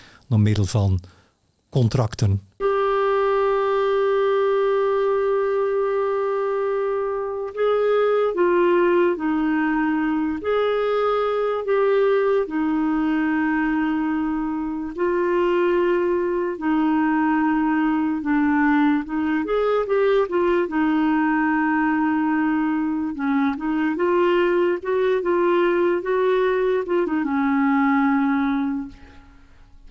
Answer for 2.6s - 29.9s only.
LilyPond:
\new Staff \with { instrumentName = "clarinet" } { \time 4/4 \tempo 4 = 73 g'1~ | g'2 gis'4 f'4 | dis'4. gis'4. g'4 | dis'2. f'4~ |
f'4 dis'2 d'4 | dis'8 gis'8 g'8 f'8 dis'2~ | dis'4 cis'8 dis'8 f'4 fis'8 f'8~ | f'8 fis'4 f'16 dis'16 cis'2 | }